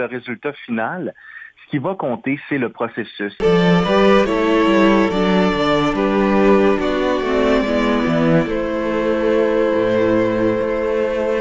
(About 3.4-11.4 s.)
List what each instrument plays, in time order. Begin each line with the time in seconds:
3.40 cello F3, violin A4 D5, viola A4
3.84 cello G3, viola G4, violin B4
4.23 cello A3, viola E4, violin A4 C#5
4.66 cello G3
5.10 cello F#3, viola D4, violin D5
5.53 cello D3
5.93 cello G3, violin G4 B4
6.79 cello B3, violin F#4 D5
7.21 cello A3, viola C4
7.61 cello G#3, viola B3, violin E4
8.06 cello E3
8.45 cello A3, viola A3, violin C5
9.75 cello A2
10.61 cello A3